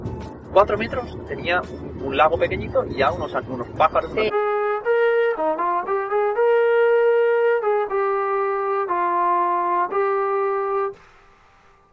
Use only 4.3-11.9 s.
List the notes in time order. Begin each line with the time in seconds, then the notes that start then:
4.30 G#4
4.84 A#4
5.36 D#4
5.57 F4
5.86 G4
6.10 G#4
6.35 A#4
7.62 G#4
7.89 G4
8.88 F4
9.91 G4